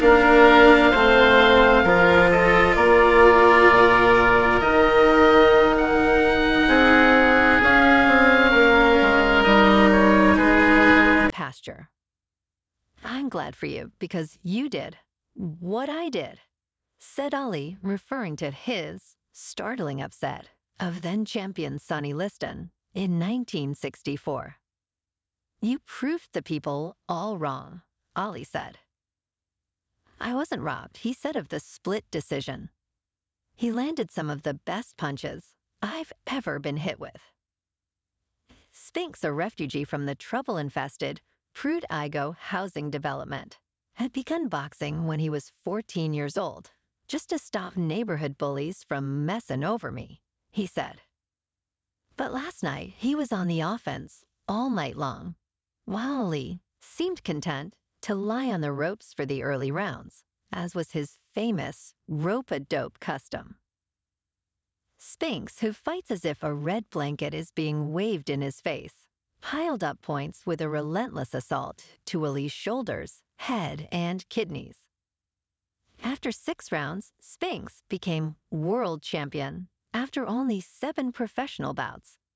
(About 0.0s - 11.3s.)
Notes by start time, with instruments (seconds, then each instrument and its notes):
0.00 bassoon A#3, cello D4, oboe A#4 F5
0.91 bassoon A3, cello C4, oboe C5
1.83 bassoon F3, cello F4, oboe A#4
2.31 oboe A4 D#5
2.76 bassoon A#3, oboe A#4 D5
3.70 bassoon A#2
4.60 bassoon D#3, cello D#4, oboe D#5
5.77 oboe F#5
6.67 bassoon C4, oboe G#4
7.62 bassoon C#4, cello C#4, oboe F5
8.07 bassoon C4
8.50 bassoon A#3, oboe A#4
9.01 bassoon G#3
9.43 bassoon G3, cello D#4, oboe D#5
9.92 oboe C#5
10.36 bassoon G#3, oboe G#4 B4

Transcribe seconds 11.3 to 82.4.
pasture. I'm glad for you because you did what I did, said Ali, referring to his startling upset of then champion Sonny Liston in 1964. You proved the people all wrong, Ali said. I wasn't robbed, he said of the split decision. He landed some of the best punches I've ever been hit with. Spinks, a refugee from the trouble infested Pruitt-Igoe housing development, had begun boxing when he was 14 years old, just to stop neighborhood bullies from messing over me, he said. But last night, he was on the offense all night long, Lee seemed content to lie on the ropes for the early rounds, as was his famous rope-a-dope custom. Spinks, who fights as if a red blanket is being waved in his face, piled up points with a relentless assault to Ali's shoulders, head, and kidneys. After six rounds, Spinks became world champion after only seven professional bouts